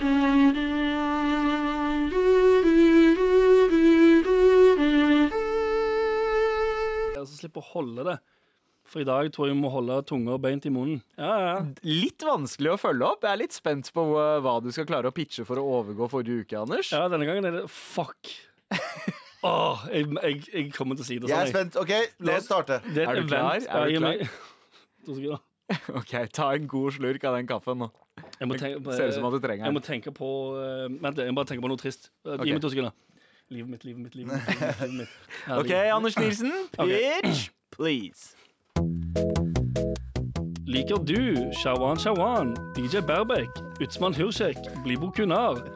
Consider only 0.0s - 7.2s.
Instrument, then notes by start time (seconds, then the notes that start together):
viola
0.00 C#4
0.53 D4
2.11 F#4
2.63 E4
3.15 F#4
3.69 E4
4.24 F#4
4.76 D4
5.30 A4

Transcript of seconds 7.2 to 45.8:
altså slippe å holde det. For i dag tror jeg vi må holde tunga beint i munnen. Ja, ja. Litt vanskelig å følge opp. Jeg er litt spent på hva du skal klare å pitche for å overgå forrige uke, Anders. ja denne gangen er det fuck. Åh, jeg, jeg, jeg kommer til å si det sånn. Jeg er spent. OK, la oss starte. Det Er du klar? Er du klar? To sekunder. Ok, Ta en god slurk av den kaffen nå. Jeg må tenke på, Ser ut som at du trenger Jeg må tenke på eh, Vent, jeg må bare tenke på noe trist. Okay. Gi meg to sekunder. Livet mitt, livet mitt, livet mitt. Livet mitt, livet mitt. Ok, Anders Nilsen, pitch, please. Liker du Shawan Shawan, DJ Berbek, Utsman Hursek, Blibo Kunar,